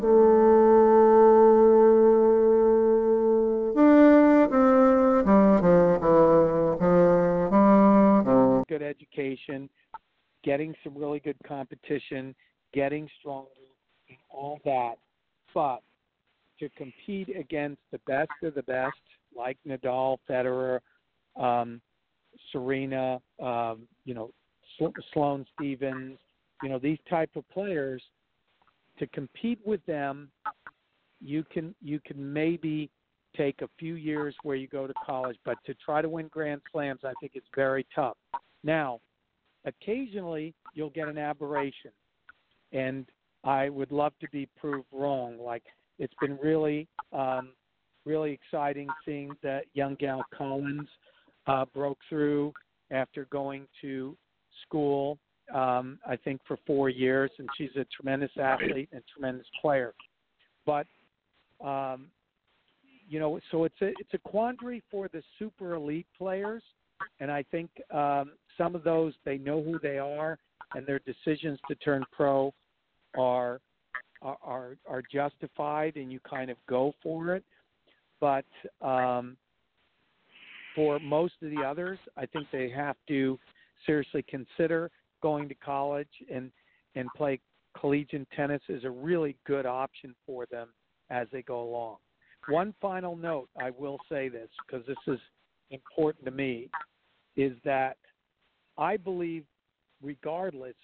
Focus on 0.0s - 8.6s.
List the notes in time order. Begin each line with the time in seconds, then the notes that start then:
0.00 A3
3.74 D4
4.49 C4
5.25 G3
5.60 F3
6.00 E3
6.79 F3
7.50 G3
8.23 C3